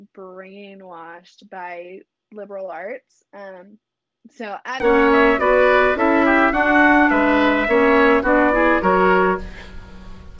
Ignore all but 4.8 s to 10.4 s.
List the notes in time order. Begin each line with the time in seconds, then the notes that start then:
4.80 A#3 C#4 C#5 F#5
5.12 E5
5.38 B3 F#4 B4 D5
5.95 C#4 E4 A4 E5
6.25 G4
6.52 D4 F#4 F#5
7.10 G#3 B4 E5
7.67 A#3 C#4 C#5
8.22 B3 D4 F#4 D5
8.52 E4 G#4
8.81 F#3 F#4 A#4 C#5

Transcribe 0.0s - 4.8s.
brainwashed by liberal arts. Um, so I